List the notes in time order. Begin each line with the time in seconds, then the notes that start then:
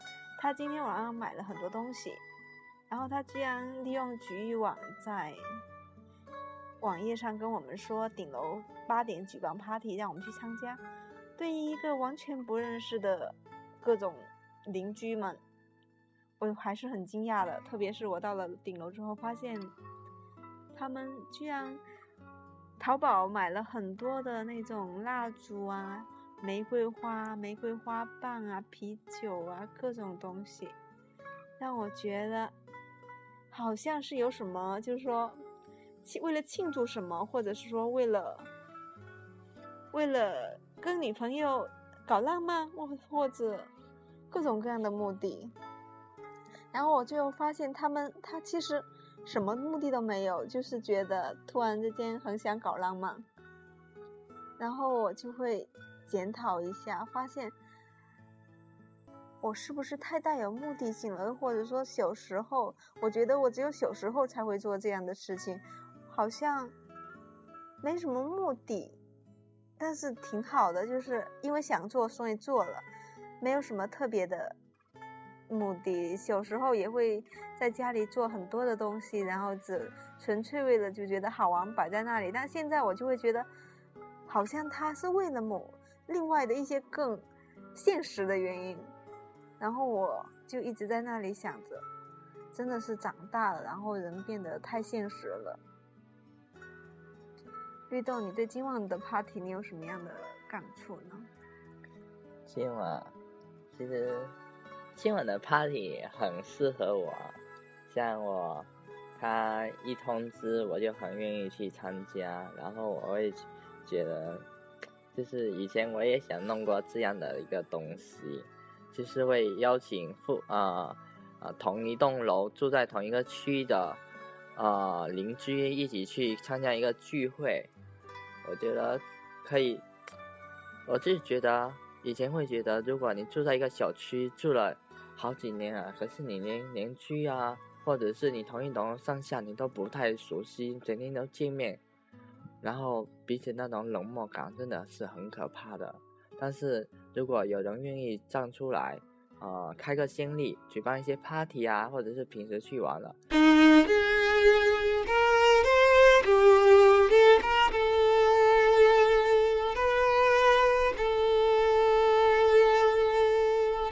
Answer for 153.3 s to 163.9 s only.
153.31 D#4
153.86 G#4
155.06 A#4
155.64 C5
156.24 G4
157.10 A4
157.41 A#4
157.71 A4
159.75 B4
160.97 A4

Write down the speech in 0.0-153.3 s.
他今天晚上买了很多东西。然后他居然利用局域网在 网页上跟我们说，顶楼八点举办 party，让我们去参加。对于一个完全不认识的各种邻居们，我还是很惊讶的。特别是我到了顶楼之后，发现他们居然淘宝买了很多的那种蜡烛啊、玫瑰花、玫瑰花瓣啊、啤酒啊，各种东西，让我觉得。好像是有什么，就是说，为了庆祝什么，或者是说为了为了跟女朋友搞浪漫，或或者各种各样的目的。然后我就发现他们，他其实什么目的都没有，就是觉得突然之间很想搞浪漫。然后我就会检讨一下，发现。我是不是太带有目的性了？或者说小时候，我觉得我只有小时候才会做这样的事情，好像没什么目的，但是挺好的，就是因为想做，所以做了，没有什么特别的目的。小时候也会在家里做很多的东西，然后只纯粹为了就觉得好玩摆在那里。但现在我就会觉得，好像他是为了某另外的一些更现实的原因。然后我就一直在那里想着，真的是长大了，然后人变得太现实了。绿豆，你对今晚的 party 你有什么样的 感触呢？今晚其实 今晚的 party 很适合我，像我他一通知我就很愿意去参加，然后我会觉得，就是以前我也想弄过这样的一个东西。就是会邀请附啊啊同一栋楼住在同一个区的啊邻居一起去参加一个聚会，我觉得可以。我就觉得以前会觉得，如果你住在一个小区住了好几年啊，可是你连邻居啊，或者是你同一栋上下你都不太熟悉，整天都见面，然后彼此那种冷漠感真的是很可怕的。但是如果有人愿意站出来，呃，开个先例，举办一些 party 啊，或者是平时去玩了，